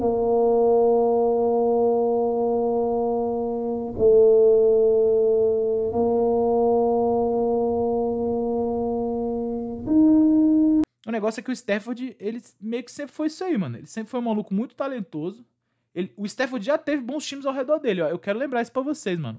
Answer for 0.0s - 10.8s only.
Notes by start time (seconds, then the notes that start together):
0.00 A#3
3.97 A3
5.92 A#3
9.86 D#4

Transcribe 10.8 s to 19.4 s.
O negócio é que o Stafford, ele meio que sempre foi isso aí, mano. Ele sempre foi um maluco muito talentoso. Ele- o Stafford já teve bons times ao redor dele, ó. Eu quero lembrar isso pra vocês, mano.